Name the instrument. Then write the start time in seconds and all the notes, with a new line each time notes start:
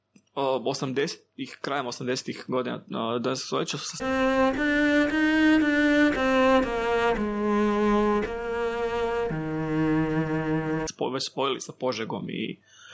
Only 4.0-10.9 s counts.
cello
4.00 C4
4.56 D4
5.10 D#4
5.60 D4
6.15 C4
6.63 A#3
7.17 G#3
8.25 A#3
9.30 D#3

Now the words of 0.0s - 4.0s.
uh, 80-ih, krajem 80-ih godina, uh, da su već